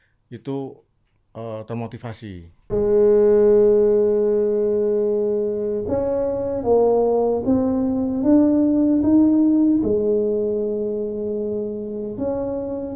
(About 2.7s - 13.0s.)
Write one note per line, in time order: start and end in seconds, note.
2.70 5.84 G#3
5.87 6.63 C#4
6.63 7.42 A#3
7.45 8.23 C4
8.23 9.02 D4
9.02 9.81 D#4
9.83 12.17 G#3
12.17 12.96 C#4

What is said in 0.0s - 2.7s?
itu eh, termotivasi.